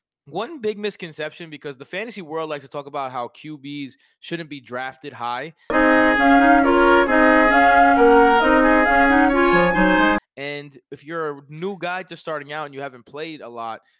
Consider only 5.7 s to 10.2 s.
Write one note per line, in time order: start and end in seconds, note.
5.70 6.16 C4
5.70 6.15 D#4
5.70 6.61 G#4
5.70 6.15 D#5
6.16 6.38 C#4
6.16 7.06 C#4
6.16 6.63 F5
6.39 6.61 D#4
6.63 7.07 F4
6.63 7.06 A#4
6.63 7.08 C#5
7.06 7.51 C4
7.06 7.46 D#4
7.06 7.95 G#4
7.06 7.52 D#5
7.46 8.36 C#4
7.46 7.96 C#4
7.46 7.96 F5
7.96 8.41 A#3
7.96 8.62 A#4
7.96 8.40 F#5
8.40 8.86 C4
8.40 8.85 D#4
8.40 8.84 D#5
8.62 9.28 G#4
8.84 9.07 C#4
8.84 9.52 C#4
8.84 9.07 F5
9.08 9.31 D#4
9.08 9.30 F#5
9.28 9.72 F4
9.28 9.73 C#5
9.28 10.18 G#5
9.52 9.74 F3
9.72 9.98 F#3
9.72 10.17 D#4
9.72 10.18 C5
9.98 10.18 G#3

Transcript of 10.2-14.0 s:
And if you're a new guy just starting out and you haven't played a lot,